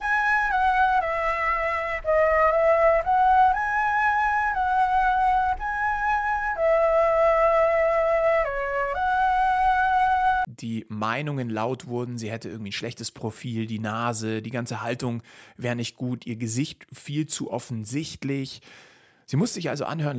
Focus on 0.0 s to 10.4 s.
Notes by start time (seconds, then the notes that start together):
0.00 G#5
0.50 F#5
1.00 E5
2.04 D#5
2.51 E5
3.04 F#5
3.53 G#5
4.53 F#5
5.59 G#5
6.55 E5
8.44 C#5
8.94 F#5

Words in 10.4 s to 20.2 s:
die Meinungen laut wurden, sie hätte irgendwie ein schlechtes Profil, die Nase, die ganze Haltung wäre nicht gut, ihr Gesicht viel zu offensichtlich. Sie musste sich also anhören